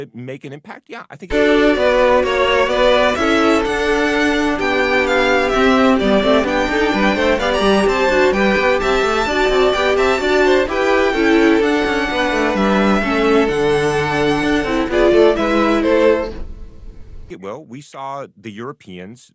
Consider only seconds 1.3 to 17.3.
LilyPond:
<<
  \new Staff \with { instrumentName = "violin" } { \time 4/4 \tempo 4 = 128 d''2 cis''4 d''4 | e''4 fis''2 g''4 | f''4 e''4 d''4 g''4~ | g''4 f''16 ais''8. a''4 g''4 |
a''2 g''8 a''4. | g''2 fis''2 | e''2 fis''2~ | fis''4 d''4 e''4 c''4 | }
  \new Staff \with { instrumentName = "violin" } { \time 4/4 a'4 b'4 cis''4 b'4 | a'2. g'4~ | g'2.~ g'8 a'8 | b'8 c''8 d''4 c''4 b'4 |
e''4 d''4. e''8 d''8 c''8 | b'4 a'2 b'4~ | b'4 a'2.~ | a'4 gis'8 a'8 b'4 a'4 | }
  \new Staff \with { instrumentName = "viola" } { \time 4/4 fis'1 | e'4 d'2.~ | d'4 c'4 b8 c'8 d'4~ | d'4 g'4. fis'8 g'4~ |
g'4 fis'4 g'4 fis'4 | g'4 e'4 d'2~ | d'4 cis'4 d'2~ | d'8 e'8 f'4 e'2 | }
  \new Staff \with { instrumentName = "cello" } { \time 4/4 d'4 b4 ais4 b4 | cis'4 d'2 b4~ | b4 c'4 g8 a8 b8 dis'8 | g8 a8 b8 g8 c'8 d'8 g8 b8 |
c'8 a8 d'8 c'8 b8 c'8 d'4 | e'4 cis'4 d'8 cis'8 b8 a8 | g4 a4 d2 | d'8 c'8 b8 a8 gis4 a4 | }
>>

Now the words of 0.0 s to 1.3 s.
it make an impact? Yeah, I think